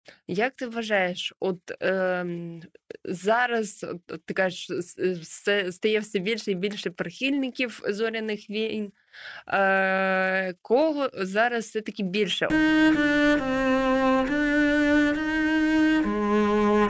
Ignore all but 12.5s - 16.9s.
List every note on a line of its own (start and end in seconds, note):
12.50 12.94 D#4
12.94 13.38 D4
13.38 14.26 C4
14.28 15.15 D4
15.15 16.03 D#4
16.03 16.90 G#3